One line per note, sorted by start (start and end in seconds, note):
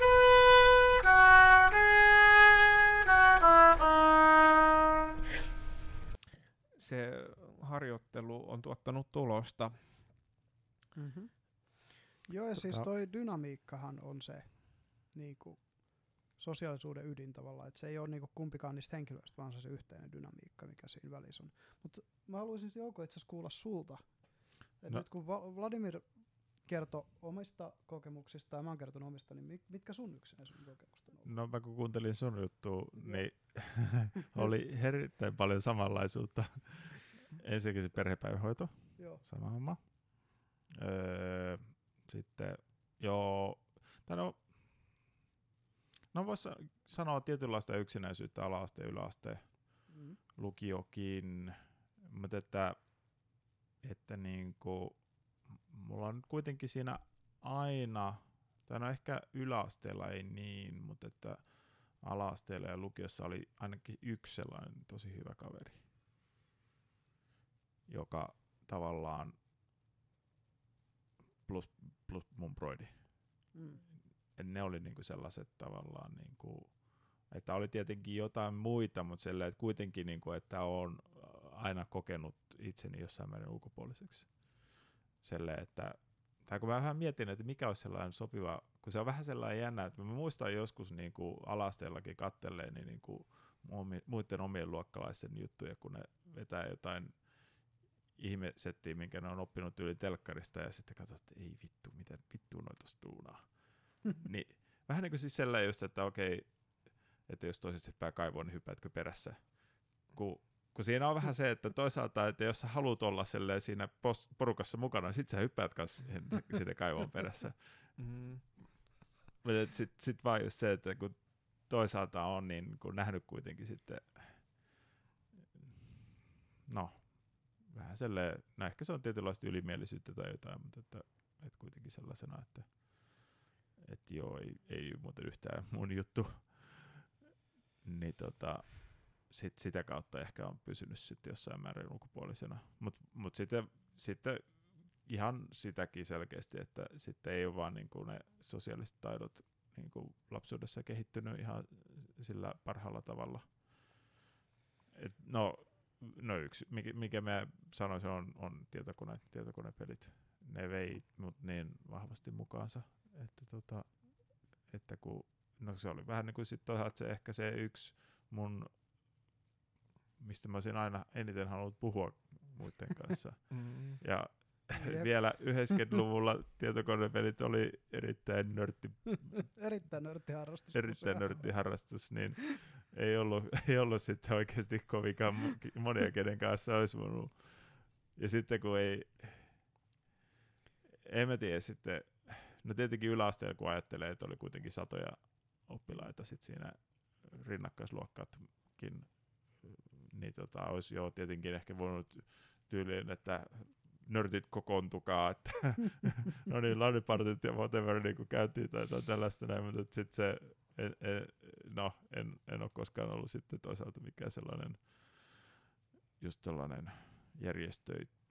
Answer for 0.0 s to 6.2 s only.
0.00 1.02 B4
1.03 1.71 F#4
1.71 3.06 G#4
3.06 3.40 F#4
3.40 3.74 E4
3.79 5.15 D#4